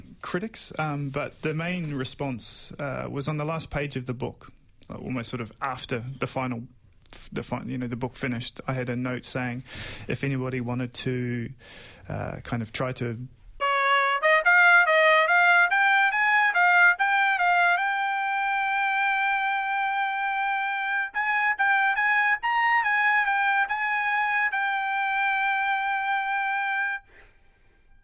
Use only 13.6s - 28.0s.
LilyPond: \new Staff \with { instrumentName = "trumpet" } { \time 4/4 \tempo 4 = 143 cis''4. dis''8 f''4 dis''4 | f''4 g''4 gis''4 f''4 | g''4 f''4 g''2~ | g''1~ |
g''2 gis''4 g''4 | gis''4 ais''4 gis''4 g''4 | gis''2 g''2~ | g''1 | }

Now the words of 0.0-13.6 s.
critics, um, but the main response uh, was on the last page of the book, uh, almost sort of after the final. The fi- you know the book finished. I had a note saying, if anybody wanted to uh, kind of try to